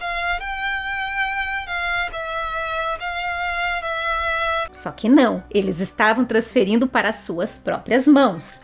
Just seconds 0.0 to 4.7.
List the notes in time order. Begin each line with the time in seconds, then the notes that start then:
0.00 F5
0.40 G5
1.66 F5
2.12 E5
3.00 F5
3.82 E5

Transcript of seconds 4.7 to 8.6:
Só que não, eles estavam transferindo para suas próprias mãos.